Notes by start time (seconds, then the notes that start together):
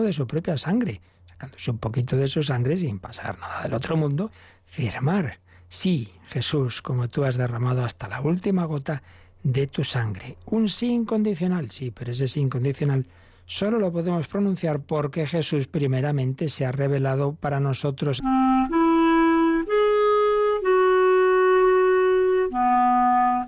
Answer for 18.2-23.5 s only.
18.20 C4
18.68 E4
19.66 G#4
20.61 F#4
22.49 B3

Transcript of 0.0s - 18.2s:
de su propia sangre, sacándose un poquito de su sangre sin pasar nada del otro mundo, firmar Sí, Jesús, como tú has derramado hasta la última gota de tu sangre. Un sí incondicional, sí, pero ese sí incondicional solo lo podemos pronunciar porque Jesús primeramente se ha revelado para nosotros